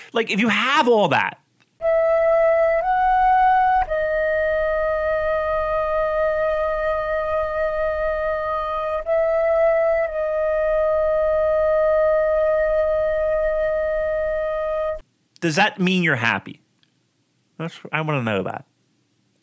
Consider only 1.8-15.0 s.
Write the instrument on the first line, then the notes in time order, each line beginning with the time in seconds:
flute
1.80 E5
2.81 F#5
3.86 D#5
9.04 E5
10.07 D#5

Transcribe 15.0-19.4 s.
Does that mean you're happy? That's I want to know that.